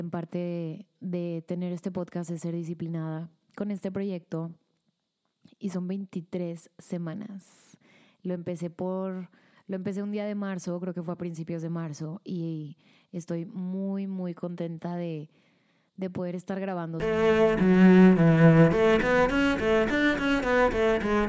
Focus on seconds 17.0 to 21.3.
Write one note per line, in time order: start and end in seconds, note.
17.00 17.57 A3
17.59 18.16 F#3
18.16 18.71 E3
18.71 19.00 A3
19.02 19.29 B3
19.29 19.58 C#4
19.59 19.88 A3
19.89 20.18 D4
20.18 20.43 C#4
20.43 20.71 B3
20.72 21.01 A3
21.01 21.28 G#3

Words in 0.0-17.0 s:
en parte de, tener este podcast es ser disciplinada con este proyecto y son 23 semanas. Lo empecé por lo empecé un día de marzo, creo que fue a principios de marzo, y estoy muy, muy contenta de, poder estar grabando. O